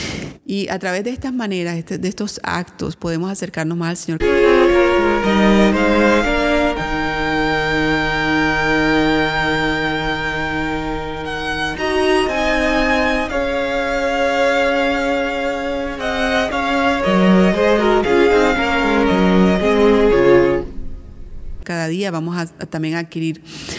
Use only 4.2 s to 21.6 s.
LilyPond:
<<
  \new Staff \with { instrumentName = "violin" } { \time 4/4 \tempo 4 = 117 cis''2 dis''4 f''4~ | f''4 g''2.~ | g''1~ | g''4.~ g''16 fis''4 ais''4 gis''16~ |
gis''4.~ gis''16 f''2~ f''16~ | f''2. fis''4 | f''4 dis''2 f''4~ | f''4 dis''2 cis''4 | }
  \new Staff \with { instrumentName = "violin" } { \time 4/4 gis'4 ais'2 c''4 | ais'1~ | ais'1~ | ais'2~ ais'8. dis''4~ dis''16~ |
dis''4.~ dis''16 cis''2~ cis''16~ | cis''2. dis''4 | cis''2 c''8 ais'8 gis'4 | ais'2 gis'2 | }
  \new Staff \with { instrumentName = "viola" } { \time 4/4 f'2 dis'2 | d'4 dis'2.~ | dis'1~ | dis'2~ dis'8. fis'4 dis'16~ |
dis'4.~ dis'16 gis'2~ gis'16~ | gis'1~ | gis'4 ais'4 gis'8 fis'8 f'8 dis'8 | cis'2 c'4 f'4 | }
  \new Staff \with { instrumentName = "cello" } { \time 4/4 cis'8 c'8 ais8 gis8 g4 gis4 | ais4 dis2.~ | dis1~ | dis2~ dis8. dis'4 c'16~ |
c'4.~ c'16 cis'2~ cis'16~ | cis'2. c'4 | cis'4 fis4 gis4 cis'8 c'8 | ais8 gis8 fis4 gis4 cis4 | }
>>